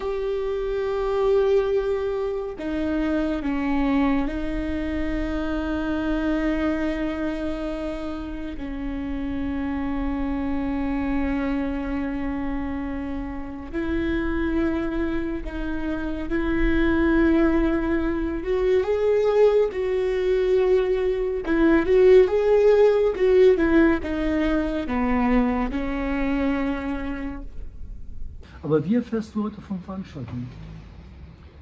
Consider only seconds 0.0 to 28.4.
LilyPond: \new Staff \with { instrumentName = "viola" } { \time 4/4 \tempo 4 = 70 g'2. dis'4 | cis'4 dis'2.~ | dis'2 cis'2~ | cis'1 |
e'2 dis'4 e'4~ | e'4. fis'8 gis'4 fis'4~ | fis'4 e'8 fis'8 gis'4 fis'8 e'8 | dis'4 b4 cis'2 | }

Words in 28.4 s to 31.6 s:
Aber wie erfährst du heute von Veranstaltungen?